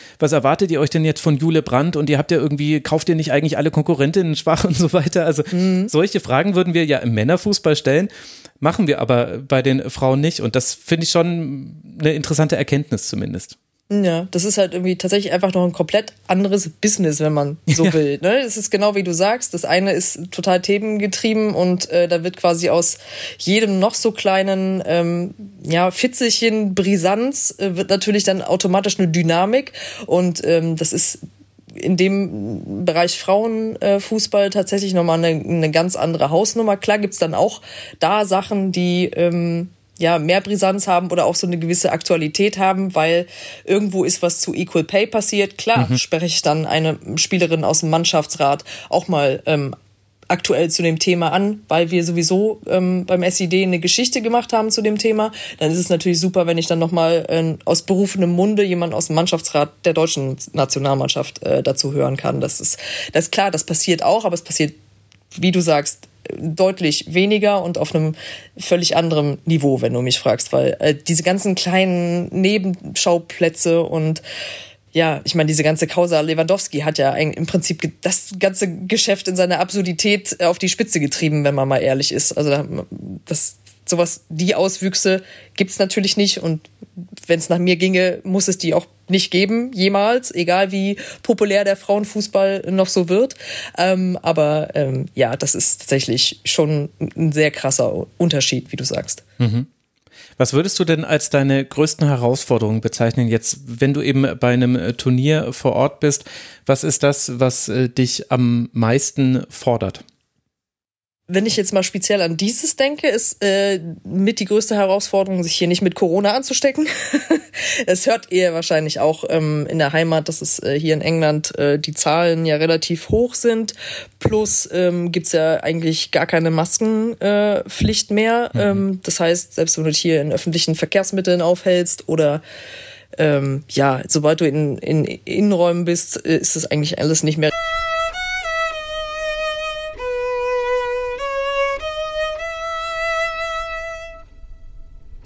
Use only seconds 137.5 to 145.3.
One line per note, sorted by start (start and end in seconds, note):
137.50 138.11 E5
138.13 138.43 F#5
138.43 138.72 E5
138.72 139.94 D#5
139.97 141.18 B4
141.18 141.79 C#5
141.80 142.38 D#5
142.38 144.22 E5